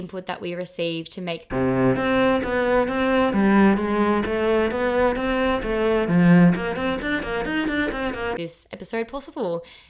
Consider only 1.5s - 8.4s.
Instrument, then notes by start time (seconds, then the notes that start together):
cello
1.51 C3
1.96 C4
2.43 B3
2.87 C4
3.33 G3
3.77 G#3
4.25 A3
4.71 B3
5.15 C4
5.62 A3
6.08 F3
6.55 A#3
6.75 C4
7.01 D4
7.22 A#3
7.45 D#4
7.68 D4
7.91 C4
8.13 A#3